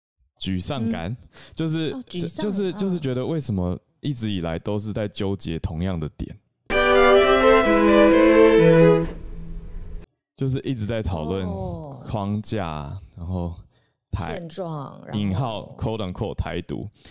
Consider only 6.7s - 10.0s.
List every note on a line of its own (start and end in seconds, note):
6.70 7.19 B3
6.70 7.40 G4
6.70 7.40 D5
6.70 6.93 G5
6.94 7.14 F5
7.14 7.84 E5
7.22 7.64 C4
7.40 7.63 A4
7.40 7.63 C5
7.63 8.10 G#3
7.63 9.03 E4
7.63 8.31 B4
7.87 8.10 D5
8.11 8.57 A3
8.11 8.57 C5
8.31 8.77 A4
8.57 9.04 E3
8.57 9.04 B4
8.79 9.02 G#4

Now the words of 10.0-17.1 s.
就是一直在讨论框架，然后 台现状引号 quote unquote 台独，